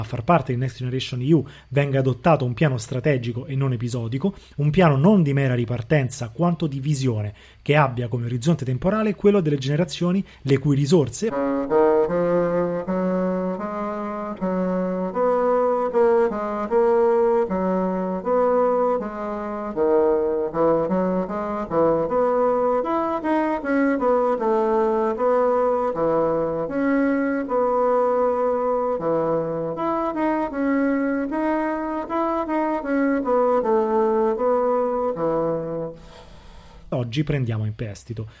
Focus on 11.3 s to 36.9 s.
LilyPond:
\new Staff \with { instrumentName = "bassoon" } { \time 4/4 \tempo 4 = 78 cis8 dis8 f4 fis4 gis4 | fis4 b4 ais8 gis8 ais4 | fis4 b4 gis4 dis4 | e8 fis8 gis8 e8 b4 e'8 dis'8 |
cis'8 b8 a4 b4 e4 | cis'4 b2 e4 | e'8 dis'8 cis'4 dis'4 e'8 dis'8 | cis'8 b8 a4 b4 e4 | }